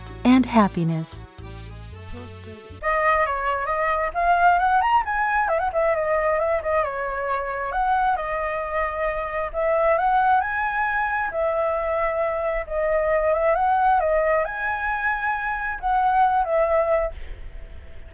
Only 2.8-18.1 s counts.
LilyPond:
\new Staff \with { instrumentName = "flute" } { \time 4/4 \tempo 4 = 134 dis''4 cis''4 dis''4 f''4 | fis''8 ais''8 gis''4 e''16 fis''16 e''8 dis''4 | e''8 dis''8 cis''2 fis''4 | dis''2. e''4 |
fis''4 gis''2 e''4~ | e''2 dis''4. e''8 | fis''4 dis''4 gis''2~ | gis''4 fis''4. e''4. | }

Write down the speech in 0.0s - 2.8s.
and happiness